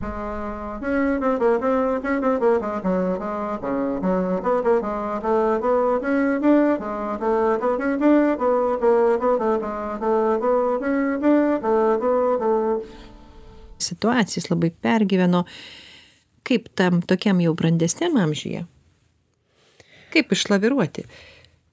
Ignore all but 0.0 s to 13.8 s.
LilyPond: \new Staff \with { instrumentName = "bassoon" } { \time 4/4 \tempo 4 = 150 gis2 cis'4 c'8 ais8 | c'4 cis'8 c'8 ais8 gis8 fis4 | gis4 cis4 fis4 b8 ais8 | gis4 a4 b4 cis'4 |
d'4 gis4 a4 b8 cis'8 | d'4 b4 ais4 b8 a8 | gis4 a4 b4 cis'4 | d'4 a4 b4 a4 | }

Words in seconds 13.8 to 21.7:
situaciją jis labai pergyveno. Kaip tam tokiam jau brandesniam amžiuje kaip išlaviruoti